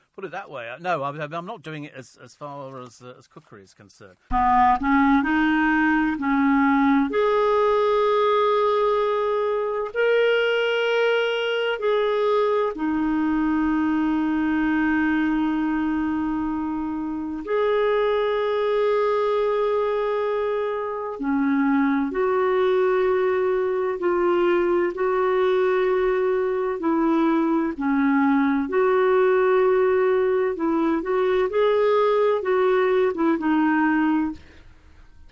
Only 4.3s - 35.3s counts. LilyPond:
\new Staff \with { instrumentName = "clarinet" } { \time 4/4 \tempo 4 = 64 b8 cis'8 dis'4 cis'4 gis'4~ | gis'2 ais'2 | gis'4 dis'2.~ | dis'2 gis'2~ |
gis'2 cis'4 fis'4~ | fis'4 f'4 fis'2 | e'4 cis'4 fis'2 | e'8 fis'8 gis'4 fis'8. e'16 dis'4 | }